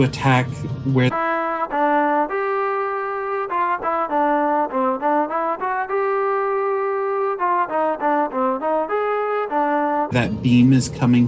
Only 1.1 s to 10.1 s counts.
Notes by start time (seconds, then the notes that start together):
1.10 E4
1.71 D4
2.29 G4
3.49 F4
3.82 E4
4.09 D4
4.70 C4
5.00 D4
5.29 E4
5.59 F#4
5.88 G4
7.38 F4
7.69 D#4
8.00 D4
8.31 C4
8.60 D#4
8.88 G#4
9.49 D4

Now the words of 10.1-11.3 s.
that beam is coming